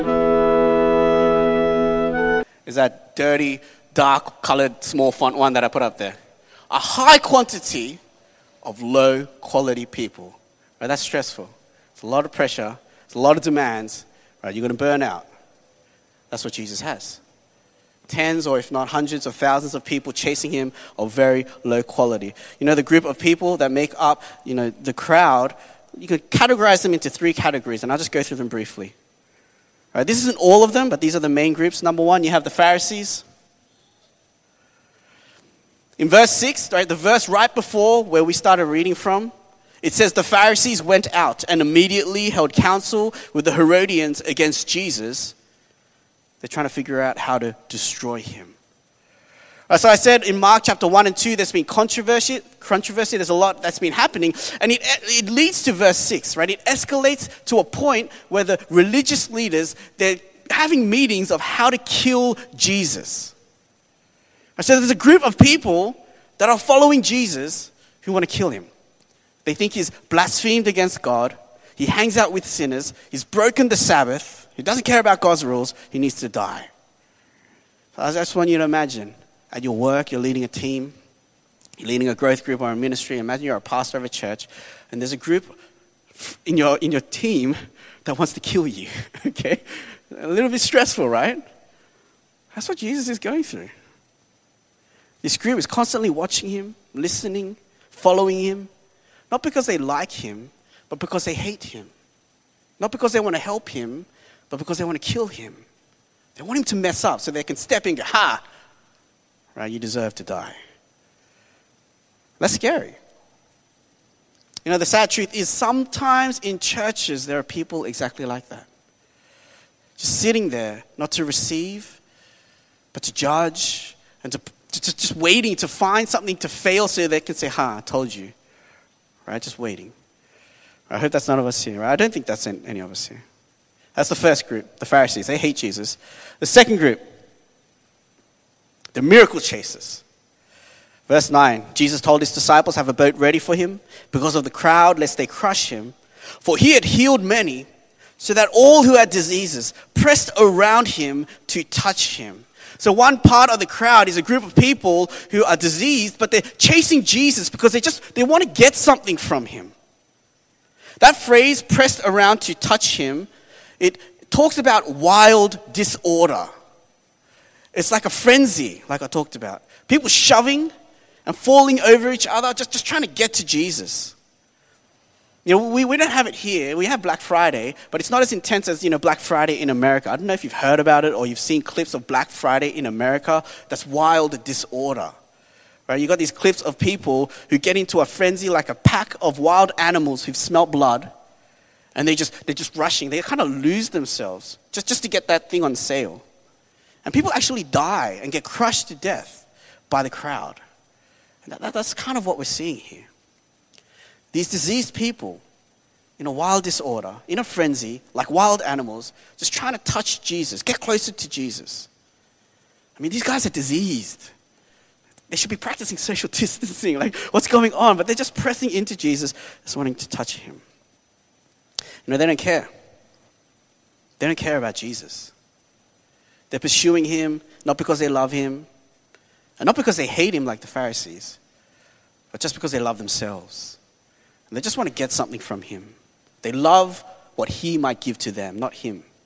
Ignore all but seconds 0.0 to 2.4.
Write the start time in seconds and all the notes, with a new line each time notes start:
0.00 E3 B3 G#4 E5
2.12 A4 F#5